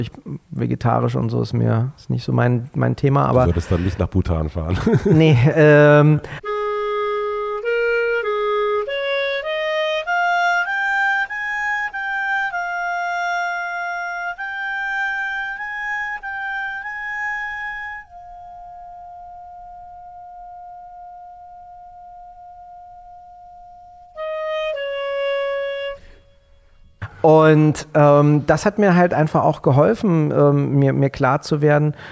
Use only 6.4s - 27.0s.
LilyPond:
\new Staff \with { instrumentName = "clarinet" } { \time 4/4 \tempo 4 = 98 gis'2 ais'4 gis'4 | cis''4 dis''4 f''4 g''4 | gis''4 g''4 f''2~ | f''4 g''2 gis''4 |
g''4 gis''2 f''4~ | f''1~ | f''1~ | f''4 dis''4 cis''2 | }